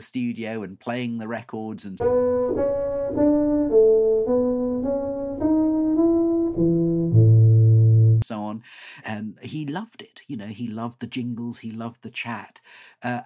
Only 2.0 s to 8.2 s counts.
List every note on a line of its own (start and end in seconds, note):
2.00 2.53 B3
2.56 3.12 C#4
3.16 3.70 D4
3.70 4.26 A3
4.26 4.83 B3
4.83 5.39 C#4
5.40 5.96 D#4
5.96 6.52 E4
6.56 7.11 E3
7.11 8.22 A2